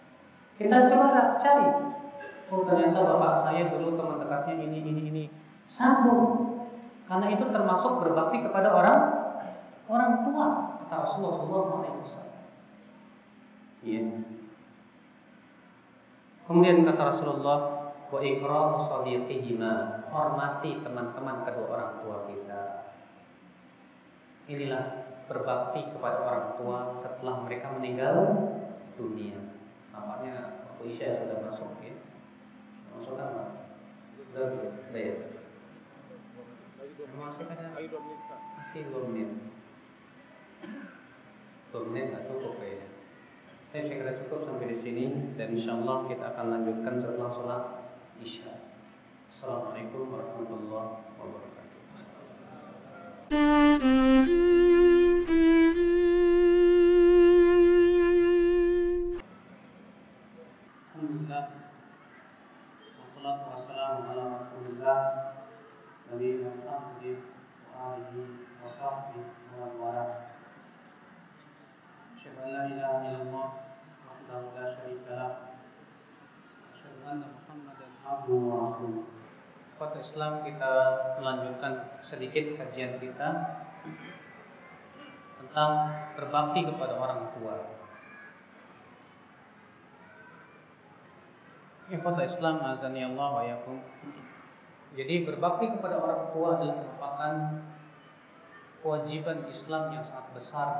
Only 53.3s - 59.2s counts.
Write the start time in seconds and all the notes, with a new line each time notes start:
53.31 D4
53.80 C4
54.26 F4
55.28 E4
55.74 F4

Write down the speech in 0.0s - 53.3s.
Kita coba cari. Oh ternyata bapak saya dulu teman dekatnya ini ini ini. Sambung. Karena itu termasuk berbakti kepada orang orang tua kata Rasulullah SAW. Iya. Kemudian kata Rasulullah wa ikramu sadiqihima hormati teman-teman kedua orang tua kita. Inilah berbakti kepada orang tua setelah mereka meninggal dunia. Nampaknya waktu Isya sudah masuk ya. Masuk apa? Sudah, sudah ya. Masuk ada. Masih dua menit. Dua menit nggak cukup kayaknya. Tapi saya kira cukup sampai di sini dan insya Allah kita akan lanjutkan setelah sholat isya. Assalamualaikum warahmatullahi wabarakatuh.